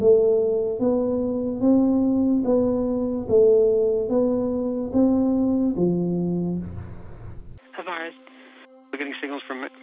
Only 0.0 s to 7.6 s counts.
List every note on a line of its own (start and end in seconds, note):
0.00 0.79 A3
0.79 1.60 B3
1.60 2.42 C4
2.44 3.27 B3
3.28 4.09 A3
4.09 4.91 B3
4.93 5.75 C4
5.76 6.58 F3